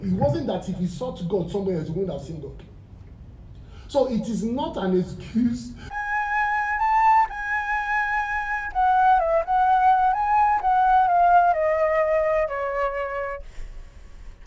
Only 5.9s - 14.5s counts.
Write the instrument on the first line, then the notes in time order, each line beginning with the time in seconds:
flute
5.90 G#5
6.79 A5
7.29 G#5
8.72 F#5
9.19 E5
9.45 F#5
10.13 G#5
10.61 F#5
11.07 F5
11.53 D#5
12.48 C#5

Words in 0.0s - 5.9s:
It wasn't that if he sought God somewhere else, he wouldn't have seen God. So it is not an excuse